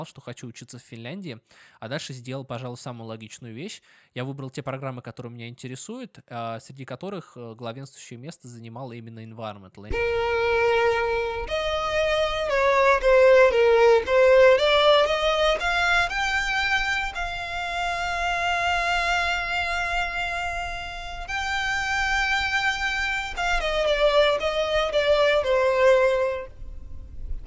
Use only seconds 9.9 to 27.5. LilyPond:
\new Staff \with { instrumentName = "violin" } { \time 4/4 \tempo 4 = 116 ais'2. dis''4~ | dis''4 cis''4 c''4 ais'4 | c''4 d''4 dis''4 f''4 | g''2 f''2~ |
f''1~ | f''2 g''2~ | g''2 f''8 dis''8 d''4 | dis''4 d''4 c''2 | }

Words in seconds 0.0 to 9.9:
что хочу учиться в Финляндии, а дальше сделал, пожалуй, самую логичную вещь. Я выбрал те программы, которые меня интересуют, э, среди которых э, главенствующее место занимало именно environmental